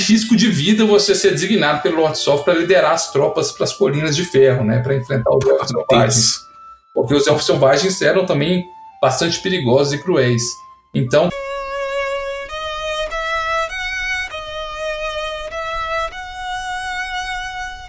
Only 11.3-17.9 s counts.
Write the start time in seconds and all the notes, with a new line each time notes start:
11.30 C#5
12.48 D#5
13.10 E5
13.69 F#5
14.30 D#5
15.50 E5
16.11 F#5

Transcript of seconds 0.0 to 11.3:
risco de vida você ser designado pelo Lord Soft para liderar as tropas para as colinas de ferro, né? Para enfrentar os elfos selvagens. Porque os elfos selvagens eram também bastante perigosos e cruéis. Então,